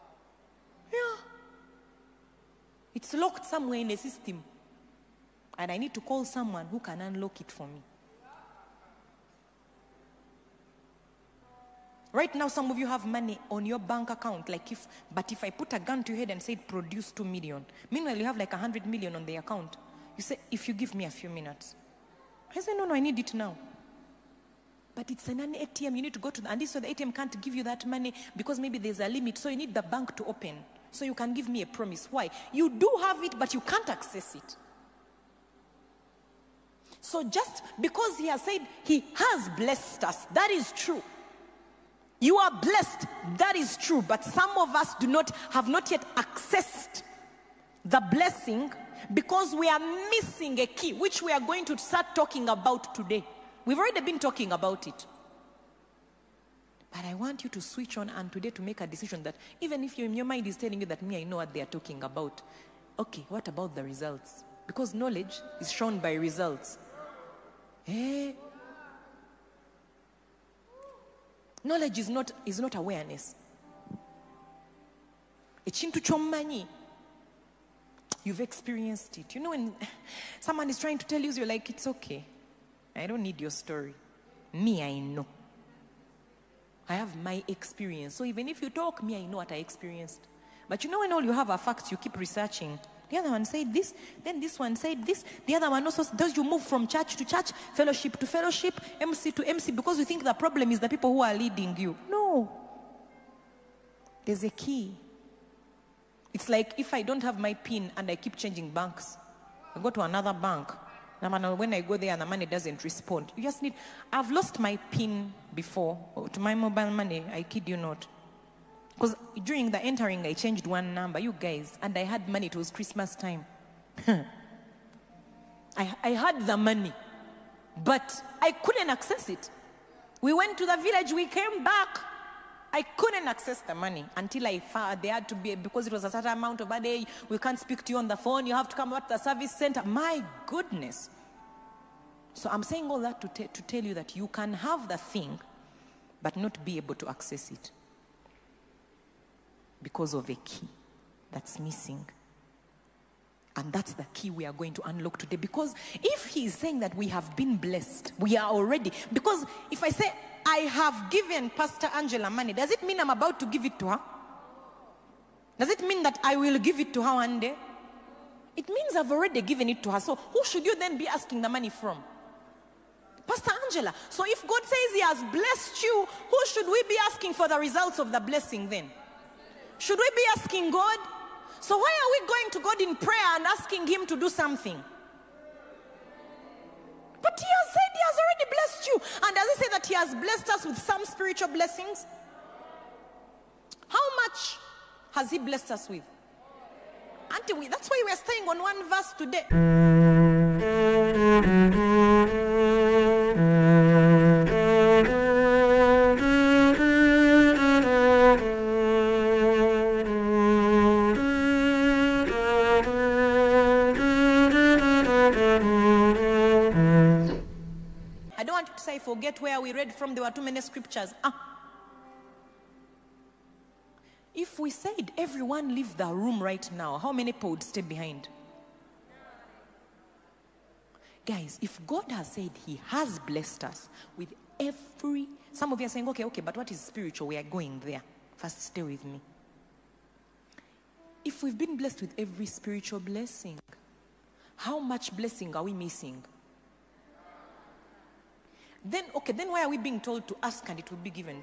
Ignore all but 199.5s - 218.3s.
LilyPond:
\new Staff \with { instrumentName = "cello" } { \time 4/4 \tempo 4 = 108 e2 a4 gis8 fis8 | gis4 a2 e4~ | e4 a4 b2 | cis'4 d'4. cis'8 b4 |
a2. gis4~ | gis4 cis'2 ais4 | b2 cis'4 d'8 cis'8 | b8 a8 gis4 a4 e4 | }